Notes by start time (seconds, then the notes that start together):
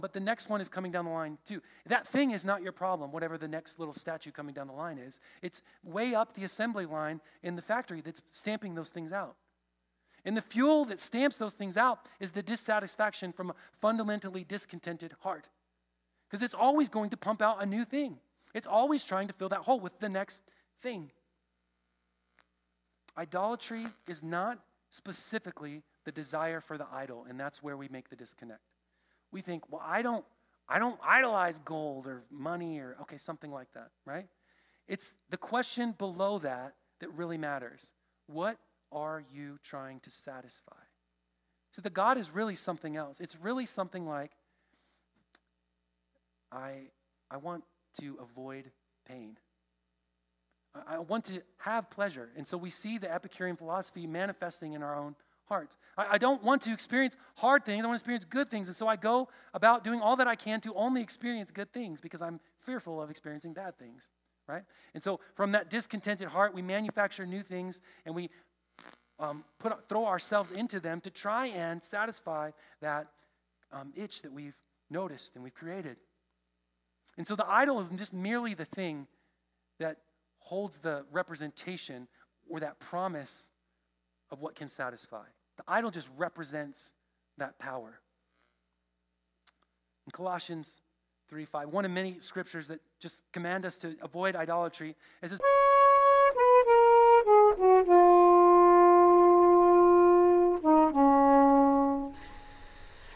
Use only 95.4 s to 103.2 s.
95.40 C#5
96.34 B4
96.64 A#4
97.23 G#4
97.56 F#4
97.83 F4
100.61 D#4
100.90 C#4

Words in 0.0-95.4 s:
But the next one is coming down the line too. That thing is not your problem, whatever the next little statue coming down the line is. It's way up the assembly line in the factory that's stamping those things out. And the fuel that stamps those things out is the dissatisfaction from a fundamentally discontented heart. Because it's always going to pump out a new thing, it's always trying to fill that hole with the next thing. Idolatry is not specifically the desire for the idol, and that's where we make the disconnect. We think, well, I don't, I don't idolize gold or money or okay, something like that, right? It's the question below that that really matters. What are you trying to satisfy? So the God is really something else. It's really something like I I want to avoid pain. I want to have pleasure. And so we see the Epicurean philosophy manifesting in our own hearts. I, I don't want to experience hard things, I want to experience good things. And so I go about doing all that I can to only experience good things because I'm fearful of experiencing bad things, right? And so from that discontented heart, we manufacture new things and we um, put, throw ourselves into them to try and satisfy that um, itch that we've noticed and we've created. And so the idol is just merely the thing that holds the representation or that promise of what can satisfy. The idol just represents that power. In Colossians 3 5, one of many scriptures that just command us to avoid idolatry, it says,